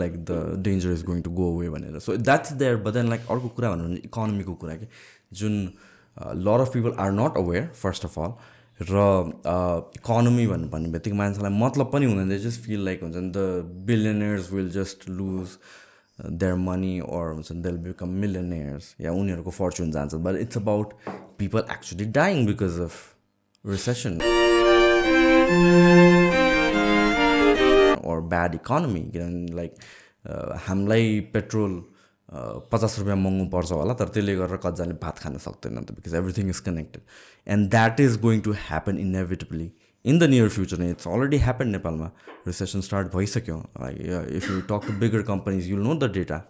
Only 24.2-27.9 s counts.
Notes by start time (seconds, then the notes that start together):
24.20 A#3 F4 D5 A#5
24.65 G5
25.02 C4 E4 C5
25.45 F3 F4 A5
26.30 C4 D#4 G5
26.53 A#3
26.72 G#3 F5
27.12 A#3 D4 A#4
27.39 G#4
27.54 C4 D#4 G4 D#5
27.76 A#3 D4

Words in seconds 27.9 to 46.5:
or bad economy किनभने लाइक हामीलाई पेट्रोल पचास रुपियाँ महँगो पर्छ होला तर त्यसले गरेर कतिजनाले भात खान सक्दैन त because everything is connected and that is going to happen inevitably in the near future it's already happen नेपालमा रिसेसन स्टार्ट भइसक्यो। If you talk to bigger companies you'll know the data